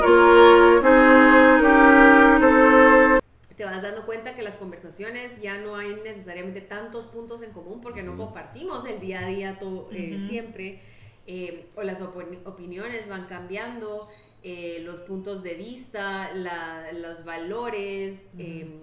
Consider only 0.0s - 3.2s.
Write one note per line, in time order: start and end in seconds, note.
0.00 0.80 A#3
0.00 0.81 F4
0.00 0.80 A#4
0.00 0.83 C#5
0.80 1.60 C4
0.80 3.20 D#4
0.80 1.62 G#4
0.80 1.58 C5
1.58 2.39 C#4
1.58 2.40 G4
1.58 2.38 A#4
2.39 3.19 C4
2.39 3.20 A4
2.39 3.20 C5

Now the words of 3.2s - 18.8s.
te vas dando cuenta que las conversaciones ya no hay necesariamente tantos puntos en común porque no compartimos el día a día todo, eh, siempre. Eh, o las opini- opiniones van cambiando, eh, los puntos de vista, la- los valores, eh,